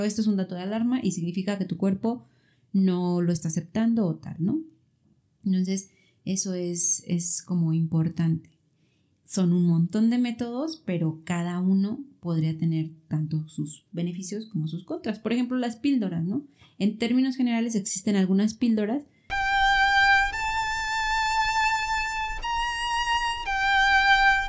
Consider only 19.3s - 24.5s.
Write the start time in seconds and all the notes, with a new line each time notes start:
19.30 G5
20.32 A5
22.42 A#5
23.45 G5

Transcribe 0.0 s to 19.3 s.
esto es un dato de alarma y significa que tu cuerpo no lo está aceptando o tal, ¿no? Entonces, eso es, es como importante. Son un montón de métodos, pero cada uno podría tener tanto sus beneficios como sus contras. Por ejemplo, las píldoras, ¿no? En términos generales existen algunas píldoras